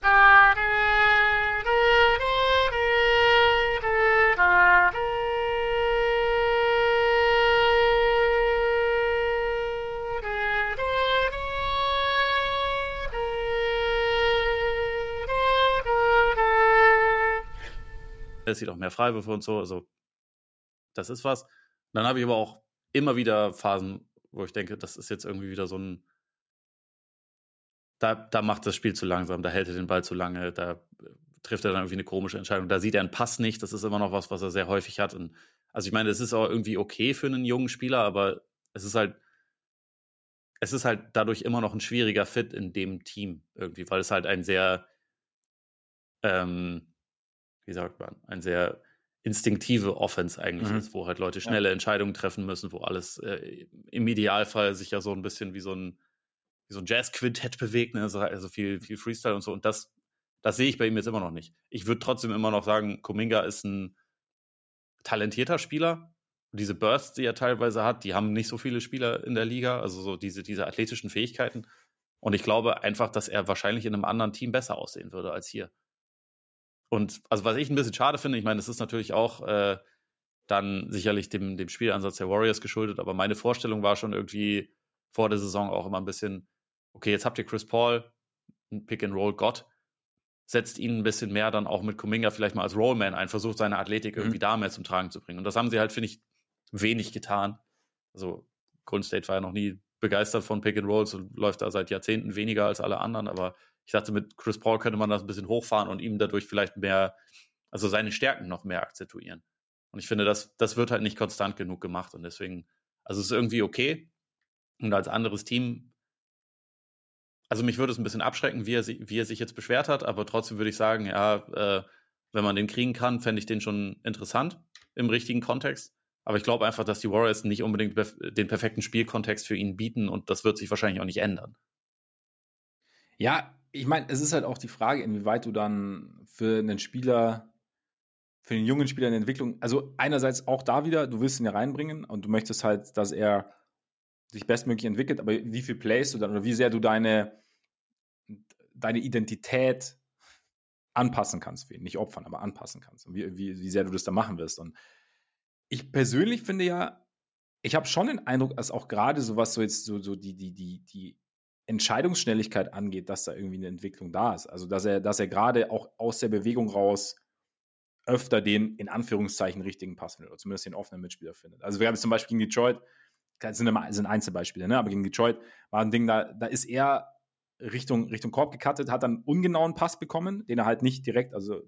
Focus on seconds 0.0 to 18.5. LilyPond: \new Staff \with { instrumentName = "oboe" } { \time 4/4 \tempo 4 = 110 g'4 gis'2 ais'4 | c''4 ais'2 a'4 | f'4 ais'2.~ | ais'1~ |
ais'2~ ais'8. gis'4 c''16~ | c''8. cis''2.~ cis''16 | ais'1 | c''4 ais'4 a'2 | }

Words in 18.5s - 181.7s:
Es sieht auch mehr Freiwürfe und so. Also das ist was. Dann habe ich aber auch immer wieder Phasen, wo ich denke, das ist jetzt irgendwie wieder so ein, da, da macht das Spiel zu langsam, da hält er den Ball zu lange, da trifft er dann irgendwie eine komische Entscheidung, da sieht er einen Pass nicht, das ist immer noch was, was er sehr häufig hat. Und also ich meine, es ist auch irgendwie okay für einen jungen Spieler, aber es ist halt, es ist halt dadurch immer noch ein schwieriger Fit in dem Team irgendwie, weil es halt ein sehr, ähm, wie sagt man, ein sehr instinktive Offense eigentlich mhm. ist, wo halt Leute schnelle ja. Entscheidungen treffen müssen, wo alles äh, im Idealfall sich ja so ein bisschen wie so ein wie so ein Jazz-Quintett bewegt, ne? also, also viel viel Freestyle und so und das das sehe ich bei ihm jetzt immer noch nicht. Ich würde trotzdem immer noch sagen, Kuminga ist ein talentierter Spieler, diese Bursts, die er teilweise hat, die haben nicht so viele Spieler in der Liga, also so diese, diese athletischen Fähigkeiten. Und ich glaube einfach, dass er wahrscheinlich in einem anderen Team besser aussehen würde als hier. Und also was ich ein bisschen schade finde, ich meine, das ist natürlich auch äh, dann sicherlich dem, dem Spielansatz der Warriors geschuldet, aber meine Vorstellung war schon irgendwie vor der Saison auch immer ein bisschen, okay, jetzt habt ihr Chris Paul, ein Pick-and-Roll-Gott, setzt ihn ein bisschen mehr dann auch mit Kuminga vielleicht mal als Rollman ein, versucht seine Athletik irgendwie mhm. da mehr zum Tragen zu bringen. Und das haben sie halt, finde ich, wenig getan. Also Golden State war ja noch nie begeistert von Pick and Rolls und läuft da seit Jahrzehnten weniger als alle anderen, aber ich dachte, mit Chris Paul könnte man das ein bisschen hochfahren und ihm dadurch vielleicht mehr, also seine Stärken noch mehr akzentuieren. Und ich finde, das, das wird halt nicht konstant genug gemacht und deswegen, also es ist irgendwie okay. Und als anderes Team, also mich würde es ein bisschen abschrecken, wie er, wie er sich jetzt beschwert hat, aber trotzdem würde ich sagen, ja, äh, wenn man den kriegen kann, fände ich den schon interessant im richtigen Kontext. Aber ich glaube einfach, dass die Warriors nicht unbedingt den perfekten Spielkontext für ihn bieten und das wird sich wahrscheinlich auch nicht ändern. Ja, ich meine, es ist halt auch die Frage, inwieweit du dann für einen Spieler, für einen jungen Spieler in der Entwicklung, also einerseits auch da wieder, du willst ihn ja reinbringen und du möchtest halt, dass er sich bestmöglich entwickelt, aber wie viel Plays du dann oder wie sehr du deine, deine Identität anpassen kannst für ihn. Nicht opfern, aber anpassen kannst. Und wie, wie, wie sehr du das da machen wirst. Und ich persönlich finde ja, ich habe schon den Eindruck, dass auch gerade so was so jetzt so, so die, die, die, die Entscheidungsschnelligkeit angeht, dass da irgendwie eine Entwicklung da ist. Also, dass er, dass er gerade auch aus der Bewegung raus öfter den in Anführungszeichen richtigen Pass findet oder zumindest den offenen Mitspieler findet. Also, wir haben zum Beispiel gegen Detroit, das sind, immer, sind Einzelbeispiele, ne? aber gegen Detroit war ein Ding, da, da ist er Richtung, Richtung Korb gecuttet, hat dann ungenauen Pass bekommen, den er halt nicht direkt, also,